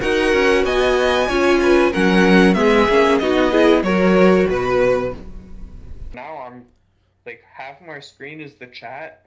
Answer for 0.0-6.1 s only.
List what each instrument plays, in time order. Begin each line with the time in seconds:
0.00 cello D#4, viola F#4, violin A#4 F#5
0.32 cello C#4
0.64 cello B3, violin D#5 G#5
1.28 cello C#4, viola F4, violin C#5
1.62 violin B4
1.91 cello F#3, viola C#4, violin A#4 F#5
2.54 cello G#3, viola B3, violin G#4 E5
2.88 cello A#3, viola C#4
3.18 cello B3, viola D#4, violin F#4 D#5
3.50 viola E4, violin G#4
3.82 cello F#3, viola F#4, violin A#4 C#5
4.48 cello B2, violin B4